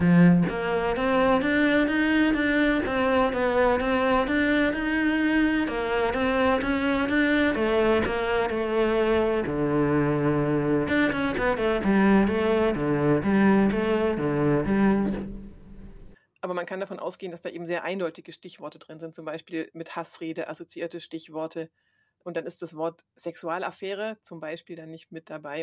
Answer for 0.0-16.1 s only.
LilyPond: \new Staff \with { instrumentName = "cello" } { \time 4/4 \tempo 4 = 127 f4 ais4 c'4 d'4 | dis'4 d'4 c'4 b4 | c'4 d'4 dis'2 | ais4 c'4 cis'4 d'4 |
a4 ais4 a2 | d2. d'8 cis'8 | b8 a8 g4 a4 d4 | g4 a4 d4 g4 | }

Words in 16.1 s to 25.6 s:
Aber man kann davon ausgehen, dass da eben sehr eindeutige Stichworte drin sind, zum Beispiel mit Hassrede assoziierte Stichworte. Und dann ist das Wort Sexualaffäre zum Beispiel dann nicht mit dabei.